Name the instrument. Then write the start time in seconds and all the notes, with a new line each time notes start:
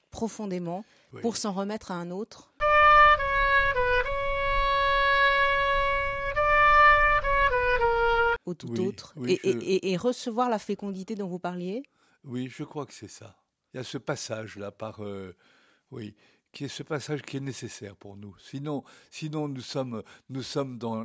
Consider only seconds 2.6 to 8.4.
oboe
2.60 D5
3.17 C#5
3.74 B4
4.04 C#5
6.34 D5
7.22 C#5
7.50 B4
7.79 A#4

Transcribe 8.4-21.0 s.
au tout Oui, autre, oui, et, je- et- recevoir la fécondité dont vous parliez? Oui, je crois que c'est ça. Il y a ce passage là par euh, oui, qui est ce passage qui est nécessaire pour nous. Sinon, sinon nous sommes nous sommes dans